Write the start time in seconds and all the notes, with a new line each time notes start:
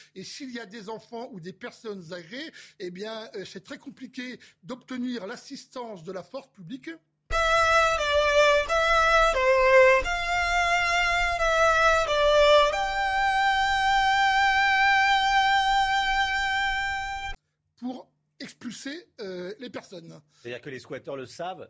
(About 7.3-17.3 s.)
7.32 E5
7.98 D5
8.68 E5
9.34 C5
10.04 F5
11.38 E5
12.07 D5
12.72 G5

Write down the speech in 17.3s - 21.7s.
pour expulser euh, les personnes. C'est-à-dire que les squatteurs le savent.